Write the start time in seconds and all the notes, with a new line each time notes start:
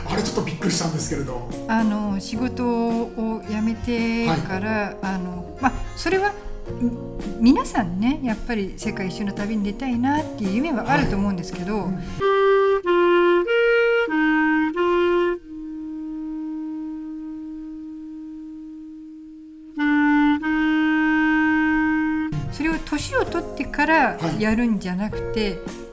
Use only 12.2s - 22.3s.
12.20 G4
12.83 F4
13.45 A#4
14.08 D#4
14.74 F4
15.36 D#4
19.76 D4
20.40 D#4